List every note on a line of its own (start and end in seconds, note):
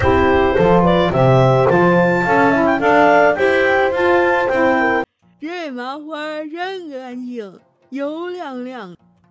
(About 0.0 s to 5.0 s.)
0.00 0.54 C4
0.00 0.58 E4
0.00 0.56 G4
0.00 0.82 C5
0.56 1.10 F3
0.56 1.13 F4
0.56 0.81 A4
0.81 1.09 B4
0.81 1.12 D5
1.10 1.66 C3
1.10 1.68 G4
1.10 2.23 C5
1.10 1.68 E5
1.68 2.26 F3
1.68 2.24 F4
1.68 2.65 A5
2.23 2.80 C#4
2.23 2.52 A4
2.23 2.51 F5
2.51 2.79 E4
2.51 2.79 E5
2.65 2.79 G5
2.79 3.36 D4
2.79 3.35 A4
2.79 3.37 D5
2.79 3.34 F5
3.34 3.91 E4
3.34 3.91 G4
3.34 4.77 C5
3.34 3.90 G5
3.91 4.47 F4
3.91 4.48 F4
3.91 4.48 A5
4.48 5.04 C4
4.48 5.04 E4
4.48 5.04 G5
4.79 5.04 A#4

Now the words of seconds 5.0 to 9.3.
：“这麻花真干净，油亮亮。”